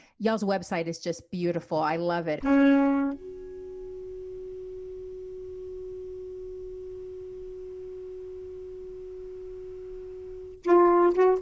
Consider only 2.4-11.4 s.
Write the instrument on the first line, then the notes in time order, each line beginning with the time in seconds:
saxophone
2.42 C#4
3.13 F#4
10.63 F4
11.13 F#4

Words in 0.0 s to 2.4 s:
y'all's website is just beautiful. I love it.